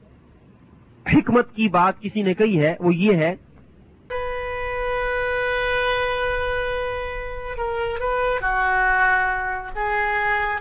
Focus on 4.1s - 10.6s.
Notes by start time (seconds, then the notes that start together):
4.10 B4
7.57 A#4
7.99 B4
8.40 F#4
9.75 G#4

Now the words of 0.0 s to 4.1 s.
حکمت کی بات کسی نے کہی ہے، وہ یہ ہے